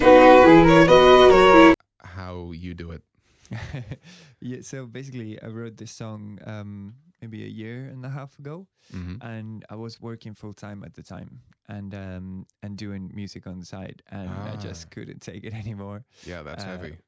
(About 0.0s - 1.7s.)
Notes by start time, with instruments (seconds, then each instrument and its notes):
0.00 tuba B3, viola D#4, flute F#4, violin B4
0.42 tuba E3, viola E4, flute G#4
0.63 flute A#4, violin C#5
0.87 tuba B3, viola F#4, flute B4, violin D#5
1.29 tuba F#3, flute A#4, violin C#5
1.53 viola E4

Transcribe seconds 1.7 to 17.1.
how you do it. yeah, so basically, I wrote this song um, maybe a year and a half ago, Mhm. and I was working full time at the time and um, and doing music on the side, and I Ah. just couldn't take it anymore. Yeah, that's Uh, heavy.